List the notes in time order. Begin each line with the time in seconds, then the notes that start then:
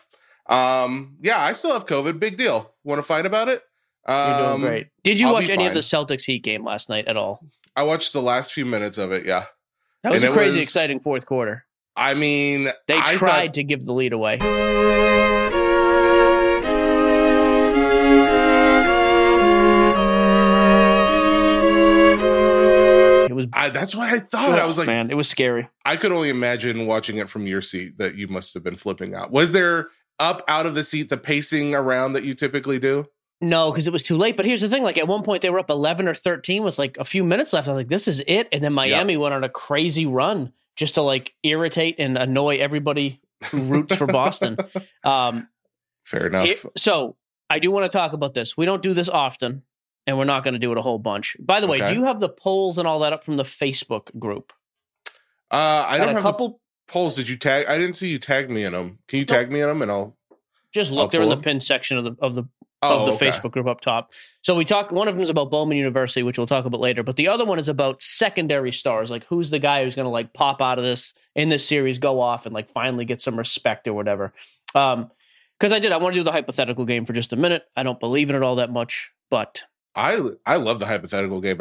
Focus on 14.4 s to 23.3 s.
14.40 G#3 G#4 C5 D#5
15.50 A#3 F4 A#4 C#5
16.62 C4 D#4 G#4 D#5
17.71 C#4 F5
18.27 C4 D#4
18.83 A#3 F4 C#5
19.40 G#3
19.94 G3 A#4 D#5
21.07 G#3 D#4
21.60 E4 C#5
22.18 F#4 C5 D#5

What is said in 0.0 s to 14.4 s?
Um. Yeah, I still have COVID. Big deal. Want to fight about it? You're Um, doing great. Did you I'll watch any of the Celtics Heat game last night at all? I watched the last few minutes of it. Yeah. That was And a crazy, was- exciting fourth quarter. I mean, They I tried thought- to give the lead away.